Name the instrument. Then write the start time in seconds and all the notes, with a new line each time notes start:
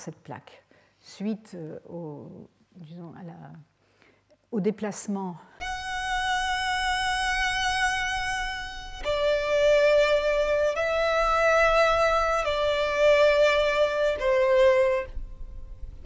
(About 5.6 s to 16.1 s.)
violin
5.60 F#5
9.04 D5
10.75 E5
12.45 D5
14.19 C5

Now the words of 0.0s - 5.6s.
plaque, suite euh, au, déplacement